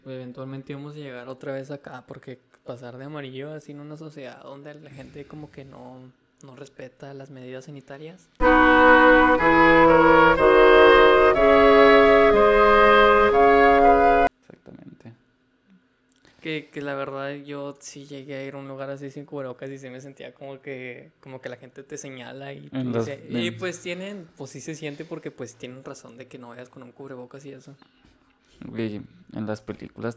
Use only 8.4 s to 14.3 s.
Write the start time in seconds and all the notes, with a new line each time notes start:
8.40 B3 D#4 F#4 B4
9.38 E3 E4 G#4
9.87 A#4 C#5
10.35 D#3 F#4 C5 D#5
11.34 C#3 G#4 C#5 E5
12.31 G#3 C5 D#5
13.30 C#3 C#5 F5
13.83 B4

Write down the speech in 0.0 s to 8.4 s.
eventualmente íbamos a llegar otra vez acá, porque pasar de amarillo así en una sociedad donde la gente como que no, no respeta las medidas sanitarias.